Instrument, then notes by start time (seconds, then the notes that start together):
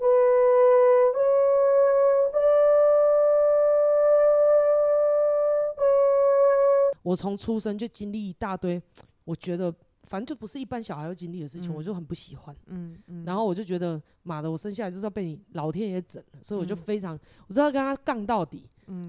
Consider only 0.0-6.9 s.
horn
0.00 B4
1.14 C#5
2.32 D5
5.77 C#5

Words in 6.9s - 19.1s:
我从出生就经历一大堆，我觉得反正就不是一般小孩要经历的事情，嗯。我就很不喜欢。嗯嗯，然后我就觉得，妈的，我生下来就是要被你老天爷整的，所以我就嗯。非常，我知道跟他杠到底。嗯。